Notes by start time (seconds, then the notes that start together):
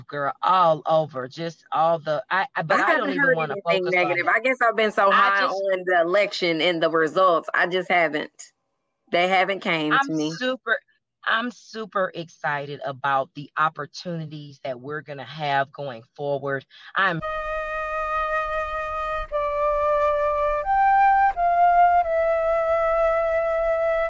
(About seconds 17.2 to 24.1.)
17.20 D#5
19.30 D5
20.63 G5
21.35 F5
22.03 E5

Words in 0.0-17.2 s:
girl, all over, just all the. I, I but I, I don't even want to focus negative. I guess I've been so high just, on the election and the results. I just haven't. They haven't came I'm to me. Super. I'm super excited about the opportunities that we're going to have going forward. I'm